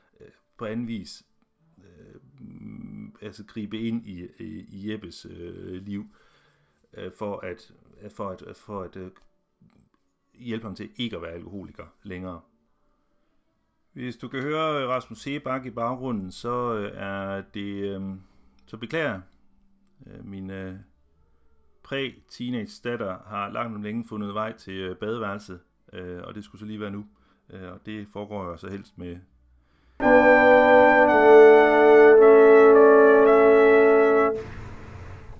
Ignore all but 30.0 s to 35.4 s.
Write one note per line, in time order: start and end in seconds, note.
30.00 31.12 B3
30.00 32.17 D4
30.00 31.11 B4
30.00 31.07 G5
31.07 34.39 A3
31.07 34.38 A4
31.07 32.16 F#5
32.17 34.35 C#4
32.17 32.74 E5
32.74 33.25 D5
33.25 34.35 E5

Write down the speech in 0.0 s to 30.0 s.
øh, på anden vis øh, altså gribe ind i, i, i Jeppes øh, liv, øh, for at, for at, for at øh, hjælpe ham til ikke at være alkoholiker længere. Hvis du kan høre Rasmus Sebak i baggrunden, så øh, er det, øh, så beklager øh, min øh, præ-teenage datter har langt om længe fundet vej til øh, badeværelset, øh, og det skulle så lige være nu. Øh, og det foregår jo så helst med,